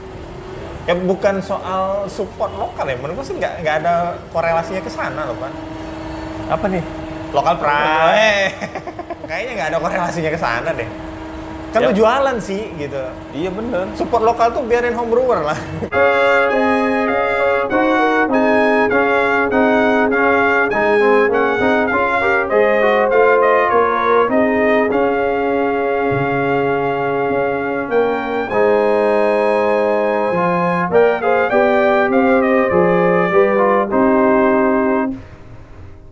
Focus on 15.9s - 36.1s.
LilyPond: <<
  \new Staff \with { instrumentName = "trumpet" } { \time 4/4 \tempo 4 = 100 f''4 gis''4 f''4 fis''4 | gis''4 f''4 fis''4 f''4 | gis''4 fis''4 f''4 dis''4 | f''8 dis''8 cis''4 dis''4 f''4~ |
f''1 | g''4 gis''2.~ | gis''4 g''8 f''8 g''4 f''8 dis''8 | d''2 c''2 | }
  \new Staff \with { instrumentName = "horn" } { \time 4/4 cis''4 dis''4. cis''8 c''8 ais'8 | gis'1~ | gis'2~ gis'8 ais'8 c''4~ | c''4 ais'4 gis'2~ |
gis'1 | ais'4 c''2.~ | c''4 d''8 c''8 d''4 c''4~ | c''4 b'4 g'2 | }
  \new Staff \with { instrumentName = "trombone" } { \time 4/4 gis'2. fis'4 | dis'4 cis'4 dis'4 cis'4 | dis'8 c'8 cis'8 dis'8 f'8 g'8 gis'8 fis'8 | f'2 dis'4 cis'4~ |
cis'1~ | cis'4 dis'2. | f'4 ais'8 gis'8 g'2 | gis'4 g'8 f'8 dis'2 | }
  \new Staff \with { instrumentName = "tuba" } { \time 4/4 cis'4 c'4 cis'4 dis'4 | c'4 cis'4 c'4 cis'4 | gis4 ais8 c'8 cis'4 gis4 | a4 ais4 c'4 cis'4~ |
cis'4 cis2 cis'4 | ais4 gis2. | f4 ais4 b4 c'4 | f4 g4 c'2 | }
>>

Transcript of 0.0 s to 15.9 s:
Ya bukan soal support lokal ya, menurut gue sih nggak nggak ada korelasinya ke sana loh pak. Apa nih? Lokal pride. Kayaknya nggak ada korelasinya ke sana deh. Kan Ya. lu jualan sih gitu. Iya bener. Support lokal tuh biarin home brewer lah.